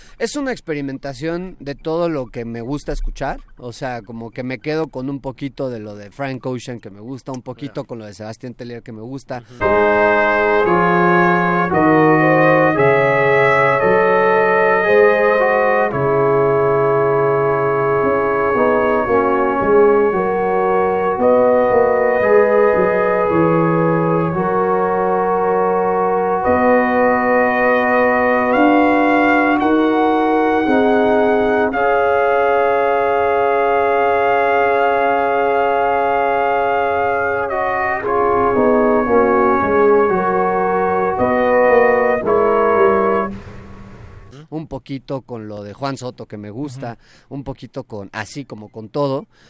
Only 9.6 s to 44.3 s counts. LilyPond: <<
  \new Staff \with { instrumentName = "trumpet" } { \time 4/4 \tempo 4 = 57 c''4 cis''4 dis''4 e''4 | dis''2 cis''2~ | cis''2. dis''4~ | dis''4 cis''2. |
dis''2 f''4 fis''4~ | fis''4 f''2.~ | f''2~ f''8 dis''8 cis''4~ | cis''2 dis''4 cis''4 | }
  \new Staff \with { instrumentName = "horn" } { \time 4/4 gis'2 ais'8 c''8 cis''4~ | cis''4 c''4 gis'2~ | gis'4 fis'8 gis'8 ais'4 b'4~ | b'2 ais'2 |
b'2. ais'4 | gis'4 cis''2.~ | cis''2. gis'4 | fis'8 gis'8 ais'4 b'4 ais'4 | }
  \new Staff \with { instrumentName = "trombone" } { \time 4/4 dis'4 f'4 fis'4 gis'4 | a'4 gis'8 fis'8 e'2~ | e'8 dis'8 cis'4 fis'2 | gis'2 fis'2~ |
fis'1 | dis'4 gis'2.~ | gis'2~ gis'8 fis'8 f'8 dis'8 | cis'4 fis'2 e'4 | }
  \new Staff \with { instrumentName = "tuba" } { \time 4/4 gis4 f4 dis4 cis4 | fis4 gis4 cis2 | cis'8 b8 ais8 gis8 fis4 b8 ais8 | gis8 fis8 e4 fis2 |
b2 d'4 dis'4 | c'4 cis'2.~ | cis'2.~ cis'8 b8 | ais8 gis8 fis4 b8 ais8 gis8 g8 | }
>>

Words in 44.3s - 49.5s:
un poquito con lo de Juan Soto que me gusta, un poquito con así como con todo